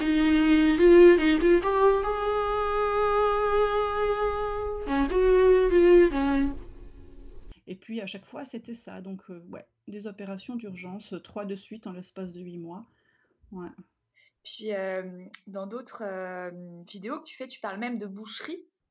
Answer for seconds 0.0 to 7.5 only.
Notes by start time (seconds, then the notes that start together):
0.00 D#4
0.78 F4
1.18 D#4
1.41 F4
1.63 G4
2.03 G#4
4.87 C#4
5.10 F#4
5.70 F4
6.11 C#4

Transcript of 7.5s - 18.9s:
Et puis, à chaque fois, c'était ça. Donc, euh, ouais, des opérations d'urgence, trois de suite en l'espace de huit mois. Ouais. Puis dans d'autres vidéos que tu fais, tu parles même de boucherie.